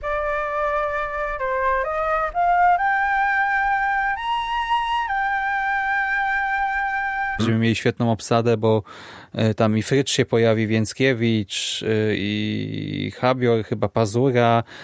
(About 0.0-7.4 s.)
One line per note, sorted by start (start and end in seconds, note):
0.01 1.39 D5
1.39 1.84 C5
1.84 2.30 D#5
2.33 2.77 F5
2.77 4.16 G5
4.16 5.07 A#5
5.07 7.38 G5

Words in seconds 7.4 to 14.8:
będziemy mieli świetną obsadę, bo tam i Frycz się pojawi, Więckiewicz e, i Habior, chyba Pazura,